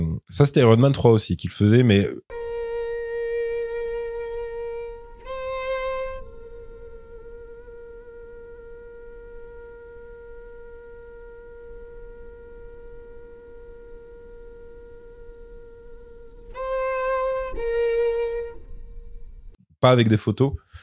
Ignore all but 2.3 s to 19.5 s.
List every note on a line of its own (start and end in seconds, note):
2.30 5.25 A#4
5.25 6.20 C5
6.20 16.53 A#4
16.54 17.52 C5
17.55 18.54 A#4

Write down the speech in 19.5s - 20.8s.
pas avec des photos,